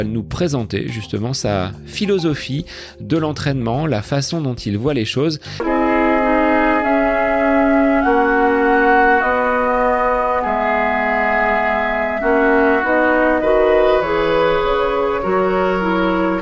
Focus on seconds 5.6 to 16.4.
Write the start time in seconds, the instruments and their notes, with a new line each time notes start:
5.60 bassoon C4, clarinet E4, oboe G#4, flute D#5
6.22 clarinet D#4
6.81 clarinet C#4, bassoon C#4, flute E5
8.01 bassoon A#3, oboe F#4, flute F#5
9.21 bassoon B3, clarinet B3, flute D#5
10.42 bassoon G#3, oboe G#4, flute E5
12.20 bassoon A#3, clarinet C#4, oboe F#4
12.83 bassoon B3, clarinet D#4, flute D#5
13.41 bassoon D#3, clarinet F#4, oboe B4
14.00 bassoon E3, clarinet G#4, flute C#5
14.63 bassoon C#3
15.22 bassoon F#3, clarinet F#4, oboe A#4
15.80 clarinet E4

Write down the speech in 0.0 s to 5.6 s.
nous présenter justement sa philosophie de l'entraînement, la façon dont il voit les choses